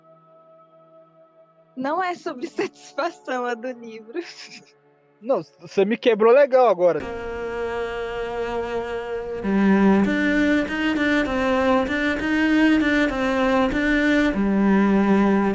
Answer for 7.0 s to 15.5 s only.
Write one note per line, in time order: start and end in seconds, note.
7.00 9.43 A#3
9.43 10.04 G3
10.04 10.66 D4
10.68 10.96 D#4
10.96 11.26 D4
11.26 11.87 C4
11.87 12.18 D4
12.20 12.80 D#4
12.80 13.09 D4
13.09 13.70 C4
13.72 14.33 D4
14.34 15.54 G3